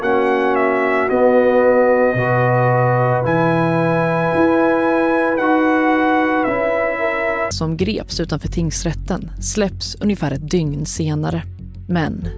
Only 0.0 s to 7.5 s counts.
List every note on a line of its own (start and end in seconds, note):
0.00 1.07 A#3
0.00 1.09 C#4
0.00 2.16 F#4
0.00 0.55 F#5
0.55 1.08 E5
1.09 2.16 B3
1.09 2.14 B3
1.09 3.23 D#5
2.14 3.21 B2
2.14 3.23 F#4
2.14 6.99 B4
3.23 4.31 E3
3.23 5.37 E4
3.23 5.37 G#5
4.34 5.37 E4
5.37 6.44 D#4
5.37 6.47 F#4
5.37 6.43 F#5
6.43 7.51 C#4
6.43 7.51 E4
6.43 7.50 E5
6.99 7.51 A#4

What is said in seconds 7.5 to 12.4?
som greps utanför tingsrätten släpps ungefär ett dygn senare. Men